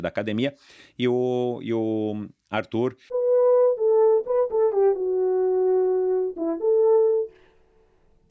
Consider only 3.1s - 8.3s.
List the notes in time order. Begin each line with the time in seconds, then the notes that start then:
3.10 B4
3.77 A4
4.26 B4
4.50 A4
4.72 G4
4.95 F#4
6.36 E4
6.60 A4